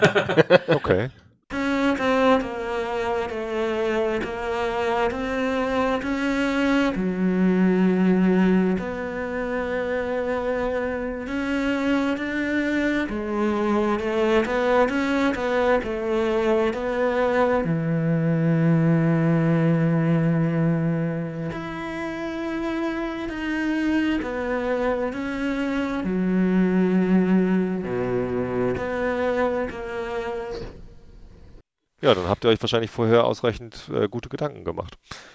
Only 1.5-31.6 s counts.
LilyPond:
\new Staff \with { instrumentName = "cello" } { \time 4/4 \tempo 4 = 66 cis'8 c'8 ais4 a4 ais4 | c'4 cis'4 fis2 | b2~ b8. cis'4 d'16~ | d'8. gis4 a8 b8 cis'8 b8 a16~ |
a8. b4 e2~ e16~ | e2 e'2 | dis'4 b4 cis'4 fis4~ | fis4 b,4 b4 ais4 | }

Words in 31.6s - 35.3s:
Ja, dann habt ihr euch wahrscheinlich vorher ausreichend äh, gute Gedanken gemacht.